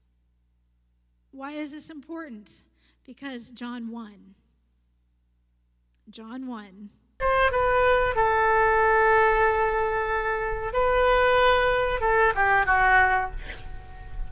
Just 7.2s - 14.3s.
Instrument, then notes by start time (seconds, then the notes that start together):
oboe
7.20 C5
7.51 B4
8.15 A4
10.73 B4
12.00 A4
12.35 G4
12.66 F#4